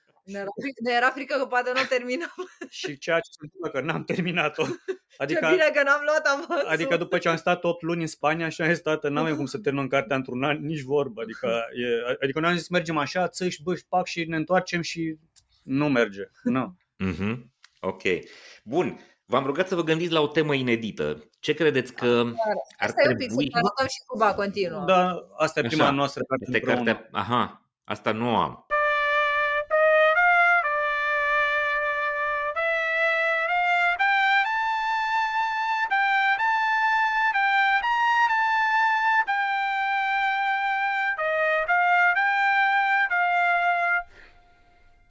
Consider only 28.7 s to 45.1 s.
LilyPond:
\new Staff \with { instrumentName = "trumpet" } { \time 4/4 \tempo 4 = 125 d''2 dis''4 f''4 | d''1 | e''2 f''4 g''4 | a''2. g''4 |
a''2 g''4 ais''4 | a''2 g''2~ | g''2 dis''4 f''4 | g''2 f''2 | }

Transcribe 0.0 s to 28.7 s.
Ne era, ne era frică că poate nu terminăm. și ceea ce se întâmplă că n-am terminat-o. Adică, ce bine că n-am luat avansul. Adică după ce am stat 8 luni în Spania și am zis, tată, n-am cum să terminăm cartea într-un an, nici vorbă. Adică, e, adică noi am zis, mergem așa, țăși, băși, pac și ne întoarcem și nu merge. Nu. Mm-hmm. Ok. Bun. V-am rugat să vă gândiți la o temă inedită. Ce credeți că ar asta trebui? Asta e un pic, să și Cuba continuă. Da, asta e prima Așa. noastră carte cartea, Aha, asta nu am.